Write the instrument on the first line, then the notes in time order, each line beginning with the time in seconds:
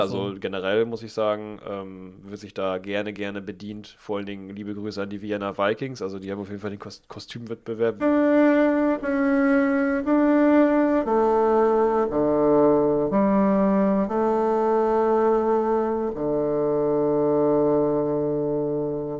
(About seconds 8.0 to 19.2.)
bassoon
8.00 D4
9.02 C#4
10.04 D4
11.05 A3
12.10 D3
13.10 G3
14.07 A3
16.14 D3